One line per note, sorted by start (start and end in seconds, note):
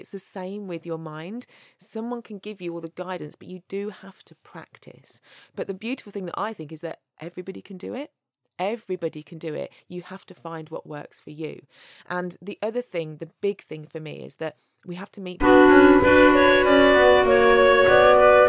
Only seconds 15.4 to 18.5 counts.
15.40 15.69 B3
15.40 16.02 D4
15.40 16.01 F#4
15.40 17.25 B4
15.69 16.00 C#4
16.01 16.64 D4
16.01 18.48 F#4
16.01 16.32 B4
16.33 16.64 C#5
16.64 16.94 C#4
16.64 17.26 D5
16.94 17.23 B3
17.23 17.85 A#3
17.23 17.87 C#5
17.23 18.17 C#5
17.87 18.48 B3
17.87 18.48 D5
18.17 18.48 B4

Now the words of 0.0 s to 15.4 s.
It's the same with your mind. Someone can give you all the guidance, but you do have to practice. But the beautiful thing that I think is that everybody can do it. Everybody can do it. You have to find what works for you. And the other thing, the big thing for me is that we have to meet